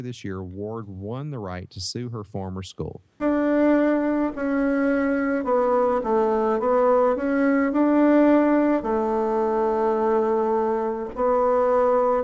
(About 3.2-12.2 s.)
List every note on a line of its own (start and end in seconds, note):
3.20 4.32 D4
4.35 5.44 C#4
5.44 6.00 B3
6.03 6.60 A3
6.60 7.16 B3
7.16 7.72 C#4
7.72 8.82 D4
8.82 11.09 A3
11.15 12.23 B3